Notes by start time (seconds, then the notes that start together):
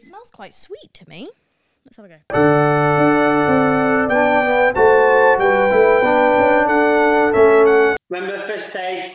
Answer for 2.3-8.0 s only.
2.30 D3 A4 D5 F#5
2.97 D4
3.47 C4
4.08 B3 D4 G5
4.45 B3
4.74 A3 F#4 C5 A5
5.38 G3 B4 G5
5.69 A3 E4
6.02 B3 D4
6.37 C#4
6.65 D4 A4 F#5
7.32 A3 C#4 E5
7.65 F#5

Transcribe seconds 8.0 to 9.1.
Remember, first taste